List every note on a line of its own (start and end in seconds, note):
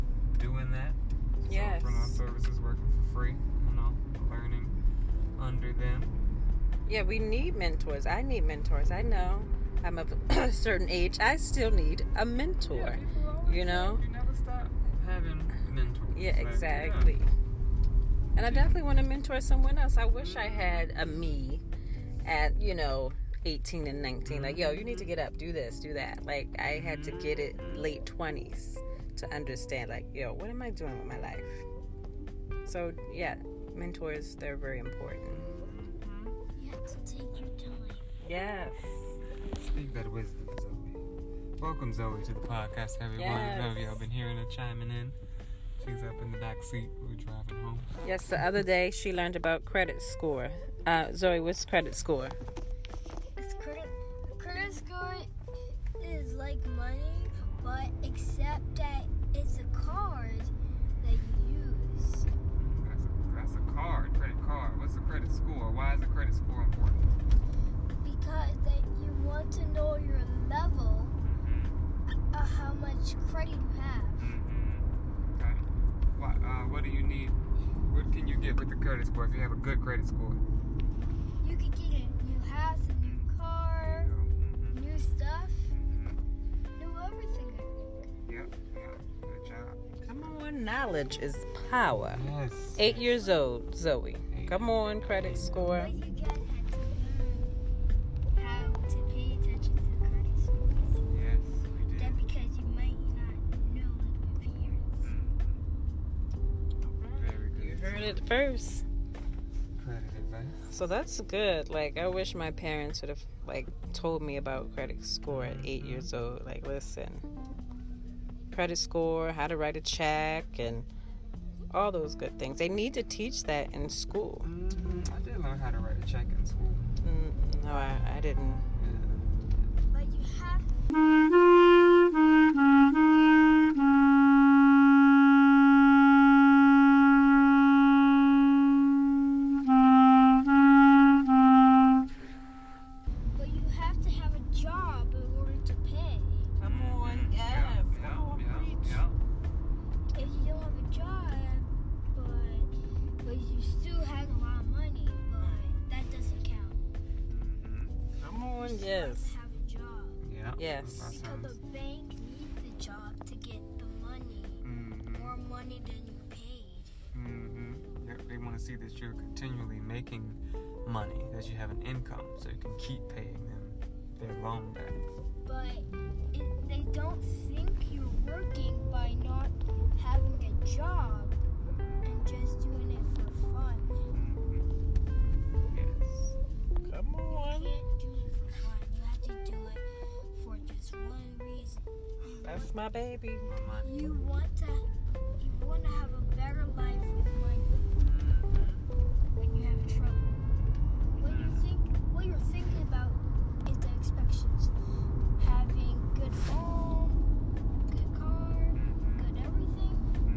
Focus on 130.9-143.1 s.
130.90 131.29 D#4
131.29 132.10 F4
132.11 132.51 D#4
132.53 132.90 C#4
132.90 133.72 D#4
133.75 139.62 C#4
139.64 140.43 C4
140.43 141.23 C#4
141.23 142.04 C4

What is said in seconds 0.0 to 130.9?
doing that. Just Yes. Offering our services, working for free, you know, learning under them. Yeah, we need mentors. I need mentors. I know. I'm of a certain age. I still need a mentor. Yeah, people always you know? You never stop having mentors. Yeah, Like, exactly. And I definitely want to mentor someone else. I wish I had a me at, you know, 18 and 19. Like, yo, you need to get up, do this, do that. Like, I had to get it late 20s to understand, like, yo, what am I doing with my life? So, yeah, mentors, they're very important. You have to take your time. Yes. Speak that wisdom, Zoe. Welcome, Zoe, to the podcast, everyone. I know y'all been hearing her chiming in. She's up in the back seat. We're driving home. Yes, the other day she learned about credit score. Uh, Zoe, what's credit score? It's credit, credit score is like money, but except that it's a card that you use. That's a, that's a card, credit card. What's a credit score? Why is a credit score important? Because that you want to know your level Mm-hmm. of how much credit you have. Mm-hmm. Okay. What, uh, what do you need? What can you get with the credit score if you have a good credit score? You could get a new house, a new car, Mm-hmm. new stuff, Mm-hmm. new everything. Yep. Yep. Good job. Come on, knowledge is power. Yes. Eight years old, Zoe. Come on, credit score. It first. Credit advice. So that's good. Like I wish my parents would have like told me about credit score at eight years old. Like, listen, credit score, how to write a check, and all those good things. They need to teach that in school. Mm-hmm. I did learn how to write a check in school. Mm, no, I, I didn't. Yeah. But you have,